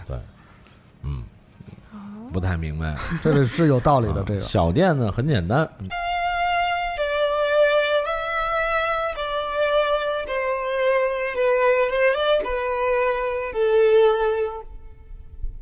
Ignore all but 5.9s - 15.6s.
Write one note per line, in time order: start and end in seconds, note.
5.90 6.97 F5
6.97 8.06 D5
8.06 9.15 E5
9.15 10.24 D5
10.27 11.35 C5
11.35 11.90 B4
11.90 12.14 C5
12.14 12.41 D5
12.44 13.52 B4
13.52 14.61 A4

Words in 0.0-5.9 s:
对，嗯，不太明白。这个是有道理的，啊这个。小店呢很简单，